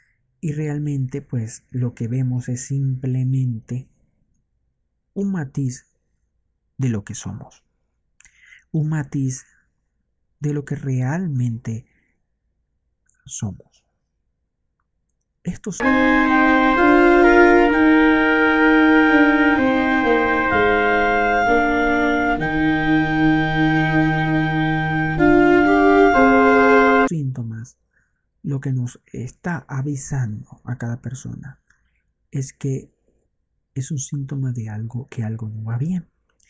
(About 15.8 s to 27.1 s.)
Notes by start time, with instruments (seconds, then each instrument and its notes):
15.80 tuba C4, viola D#4, trumpet C5, clarinet G#5
16.28 clarinet G5
16.76 tuba D4, viola F4, clarinet F5
17.23 trumpet A#4
17.70 viola D#4, tuba D#4, clarinet G5
19.09 tuba D4
19.57 tuba C4, trumpet C5
20.03 tuba A#3
20.49 tuba G#3, clarinet F5
21.45 tuba A#3, viola D4, trumpet A#4
22.37 tuba D#3, viola D#4, clarinet G5
25.17 tuba D4, viola F4, clarinet F5
25.66 viola G4
26.13 tuba C4, viola G#4, trumpet C5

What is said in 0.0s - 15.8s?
Y realmente pues lo que vemos es simplemente un matiz de lo que somos, un matiz de lo que realmente somos. Estos